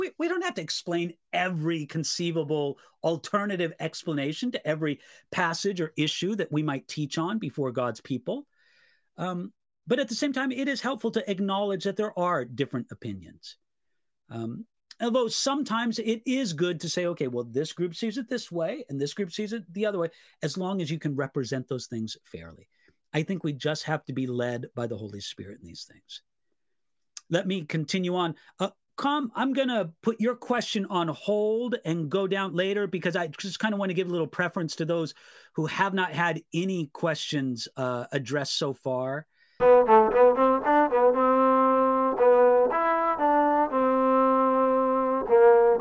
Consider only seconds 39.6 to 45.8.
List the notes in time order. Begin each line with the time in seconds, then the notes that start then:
39.60 B3
39.85 A3
40.12 B3
40.35 C4
40.65 D4
40.90 B3
41.13 C4
42.18 B3
42.71 E4
43.18 D4
43.70 C4
45.28 A#3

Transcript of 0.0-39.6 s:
We, we don't have to explain every conceivable alternative explanation to every passage or issue that we might teach on before God's people. Um, but at the same time, it is helpful to acknowledge that there are different opinions. Um, although sometimes it is good to say, okay, well, this group sees it this way and this group sees it the other way, as long as you can represent those things fairly. I think we just have to be led by the Holy Spirit in these things let me continue on. Uh, I'm going to put your question on hold and go down later because I just kind of want to give a little preference to those who have not had any questions uh, addressed so far.